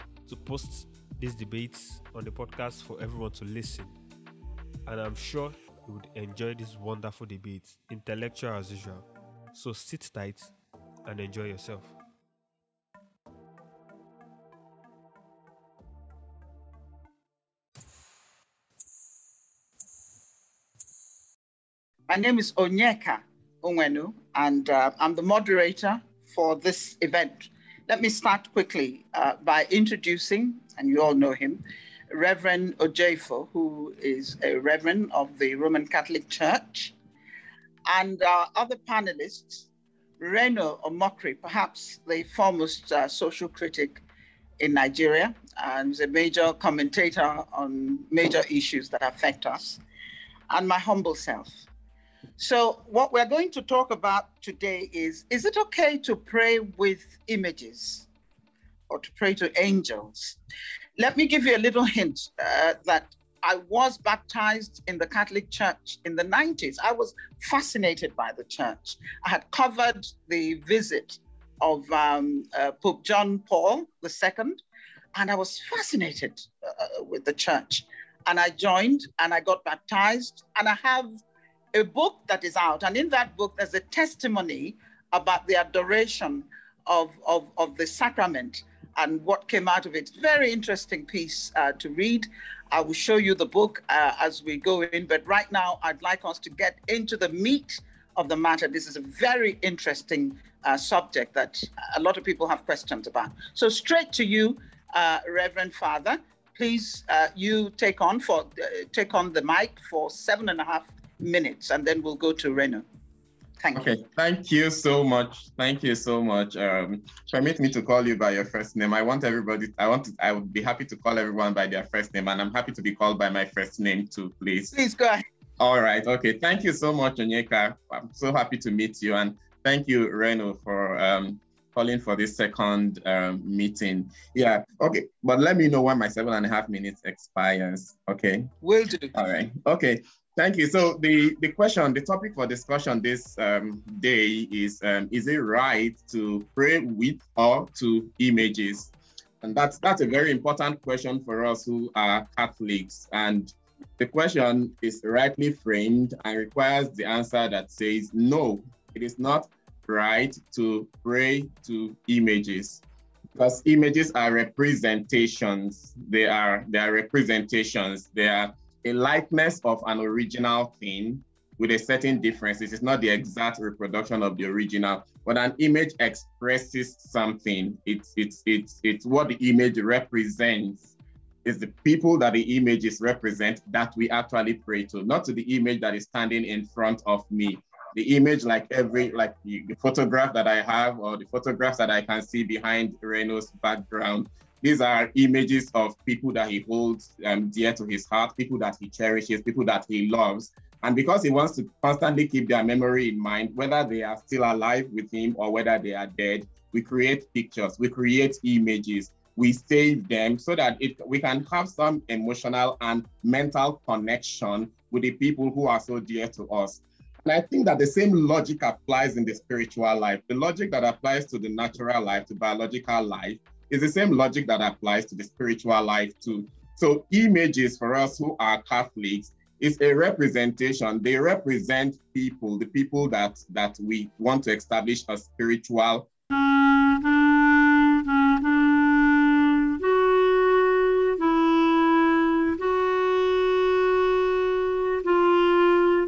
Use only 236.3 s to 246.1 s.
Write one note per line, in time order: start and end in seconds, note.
236.30 237.00 C#4
237.01 238.04 D4
238.04 238.39 C#4
238.41 239.79 D4
239.79 241.17 F#4
241.17 242.57 E4
242.58 245.02 F#4
245.03 246.07 F4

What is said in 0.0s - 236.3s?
to post these debates on the podcast for everyone to listen. And I'm sure you would enjoy this wonderful debate, intellectual as usual. So sit tight and enjoy yourself. My name is Onyeka Onwenu, and uh, I'm the moderator for this event. Let me start quickly uh, by introducing, and you all know him, Reverend Ojeifo, who is a reverend of the Roman Catholic Church, and our other panelists, Reno Omokri, perhaps the foremost uh, social critic in Nigeria, and is a major commentator on major issues that affect us, and my humble self. So, what we're going to talk about today is Is it okay to pray with images or to pray to angels? Let me give you a little hint uh, that I was baptized in the Catholic Church in the 90s. I was fascinated by the church. I had covered the visit of um, uh, Pope John Paul II, and I was fascinated uh, with the church. And I joined and I got baptized, and I have a book that is out. And in that book, there's a testimony about the adoration of, of, of the sacrament and what came out of it. Very interesting piece uh, to read. I will show you the book uh, as we go in, but right now I'd like us to get into the meat of the matter. This is a very interesting uh, subject that a lot of people have questions about. So, straight to you, uh, Reverend Father. Please, uh, you take on for uh, take on the mic for seven and a half minutes, and then we'll go to Reno. Thank okay, you. thank you so much. Thank you so much. Um, permit me to call you by your first name. I want everybody. I want to. I would be happy to call everyone by their first name, and I'm happy to be called by my first name too. Please. Please go ahead. All right. Okay. Thank you so much, Onyeka. I'm so happy to meet you, and thank you, Reno, for um, calling for this second um, meeting. Yeah. Okay. But let me know when my seven and a half minutes expires. Okay. Will do. All right. Okay. Thank you. So the, the question, the topic for discussion this um, day is, um, is it right to pray with or to images? And that's, that's a very important question for us who are Catholics. And the question is rightly framed and requires the answer that says, no, it is not right to pray to images because images are representations. They are, they are representations. They are a likeness of an original thing with a certain difference. It is not the exact reproduction of the original, but an image expresses something. It's it's it's it's what the image represents. It's the people that the images represent that we actually pray to, not to the image that is standing in front of me. The image, like every like the, the photograph that I have, or the photographs that I can see behind Reno's background, these are images of people that he holds um, dear to his heart, people that he cherishes, people that he loves. And because he wants to constantly keep their memory in mind, whether they are still alive with him or whether they are dead, we create pictures, we create images, we save them so that it, we can have some emotional and mental connection with the people who are so dear to us. And I think that the same logic applies in the spiritual life. The logic that applies to the natural life, to biological life, is the same logic that applies to the spiritual life too. So images for us who are Catholics is a representation. They represent people, the people that that we want to establish a spiritual